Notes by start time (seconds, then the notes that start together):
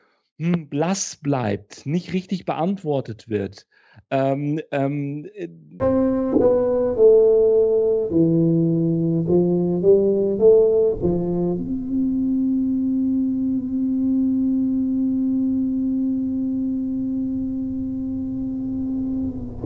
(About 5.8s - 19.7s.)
5.80 C4
6.40 B3
6.95 A3
8.10 E3
9.28 F3
9.82 G3
10.38 A3
11.02 F3
11.57 C4